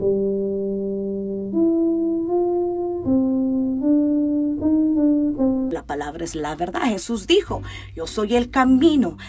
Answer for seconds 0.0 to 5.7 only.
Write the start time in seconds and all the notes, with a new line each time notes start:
0.00 G3
1.52 E4
2.27 F4
3.05 C4
3.81 D4
4.60 D#4
4.95 D4
5.37 C4